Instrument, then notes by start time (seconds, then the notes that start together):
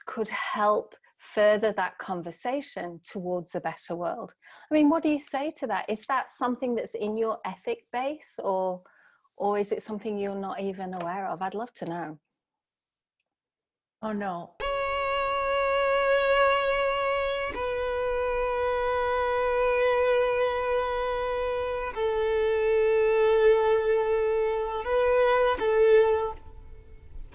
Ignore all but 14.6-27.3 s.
violin
14.60 C#5
17.54 B4
21.94 A4
24.84 B4
25.59 A4